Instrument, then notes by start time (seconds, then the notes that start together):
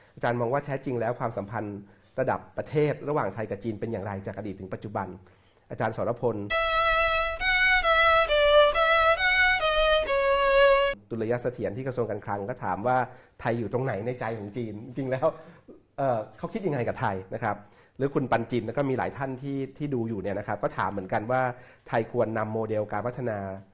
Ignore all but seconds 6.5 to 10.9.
violin
6.50 E5
7.39 F#5
7.82 E5
8.28 D5
8.74 E5
9.16 F#5
9.59 D#5
10.07 C#5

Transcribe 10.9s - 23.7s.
ตุลยเสถียรที่กระทรวงการคลังก็ถามว่าไทยอยู่ตรงไหนในใจของจีน จริงแล้วเเขาคิดยังไงกับไทยนะครับหรือคุณปันจินแล้วก็มีหลายท่านที่ที่ดูอยู่เนี่ยนะครับก็ถามเหมือนกันว่าไทยควรนำโมเดลการพัฒนา